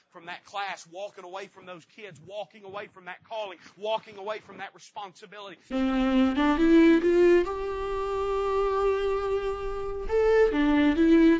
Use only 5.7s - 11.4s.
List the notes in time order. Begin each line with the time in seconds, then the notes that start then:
5.70 C4
6.36 D4
6.57 E4
7.01 F4
7.45 G4
10.08 A4
10.52 D4
10.96 E4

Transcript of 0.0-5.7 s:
from that class, walking away from those kids, walking away from that calling, walking away from that responsibility.